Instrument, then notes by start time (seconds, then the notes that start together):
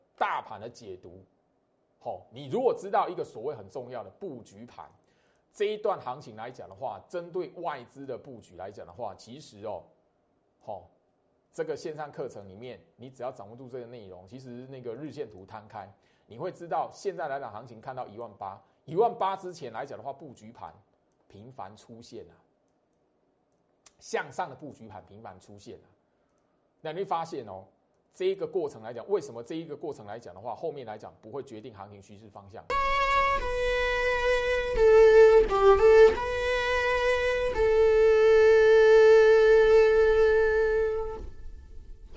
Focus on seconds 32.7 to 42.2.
viola
32.70 C#5
33.39 B4
34.76 A4
35.49 G4
35.79 A4
36.15 B4
37.54 A4